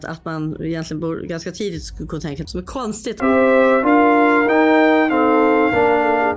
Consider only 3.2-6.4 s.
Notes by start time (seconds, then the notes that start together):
3.20 C4 G4 C5 E5
3.82 D4 F4 A#4 F5
4.45 D#4 G5
5.09 C4 A4 F5
5.72 A#3 D4 A#4
6.02 A4
6.20 G#4